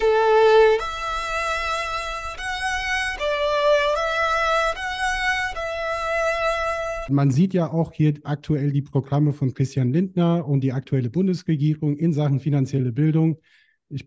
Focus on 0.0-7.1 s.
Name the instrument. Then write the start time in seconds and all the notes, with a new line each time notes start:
violin
0.00 A4
0.79 E5
2.37 F#5
3.19 D5
3.95 E5
4.75 F#5
5.55 E5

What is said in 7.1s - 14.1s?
man sieht ja auch hier aktuell die Programme von Christian Lindner und die aktuelle Bundesregierung in Sachen finanzielle Bildung. Ich